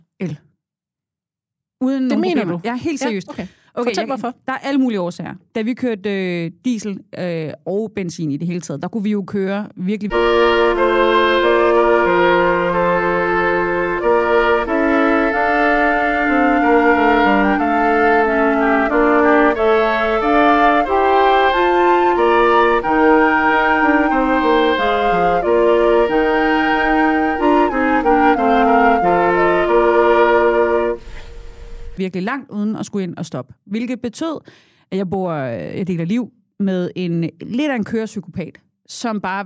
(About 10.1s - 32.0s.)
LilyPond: <<
  \new Staff \with { instrumentName = "flute" } { \time 4/4 \tempo 4 = 92 d''4 c''4 d''4 c''4~ | c''2 d''4 e''4 | f''2.~ f''16 g''16 f''8~ | f''8 e''4 d''4 e''4 f''8~ |
f''8 g''4 a''4 ais''4 g''8~ | g''2~ g''8 f''4 d''8~ | d''8 g''2 ais''8 gis''8 g''8 | f''4. dis''8 d''2 | }
  \new Staff \with { instrumentName = "oboe" } { \time 4/4 ais'4 c''4. ais'4. | a'2 ais'4 a'4~ | a'2 ais'4. a'8~ | a'4 g'8 f'8 g'8 cis''4 d''8~ |
d''8 c''2 d''4 ais'8~ | ais'4. c''2 ais'8~ | ais'2. gis'8 ais'8 | c''8 ais'8 a'4 ais'2 | }
  \new Staff \with { instrumentName = "clarinet" } { \time 4/4 f'1~ | f'2. e'4 | d'1~ | d'8 cis'4 d'4 a'4.~ |
a'8 g'4 f'2 dis'8~ | dis'2~ dis'8 gis'4 f'8~ | f'8 dis'2 f'8 dis'8 d'8 | c'4 f'2. | }
  \new Staff \with { instrumentName = "bassoon" } { \time 4/4 ais4 a4 ais4 f4~ | f2 ais4 cis'4 | d'4. c'8 ais8 a8 g8 a8~ | a4. ais4 a4 d'8~ |
d'8 e'4 f'4 ais4 dis8~ | dis8 dis'8 d'8 c'8 ais8 gis8 f8 ais8~ | ais8 dis4 dis'4 d'8 c'8 ais8 | a4 f4 ais2 | }
>>